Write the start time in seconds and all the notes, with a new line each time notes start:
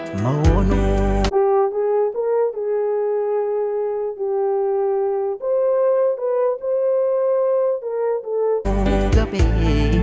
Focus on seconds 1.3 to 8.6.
1.31 G4
1.71 G#4
2.14 A#4
2.53 G#4
4.16 G4
5.40 C5
6.17 B4
6.60 C5
7.82 A#4
8.23 A4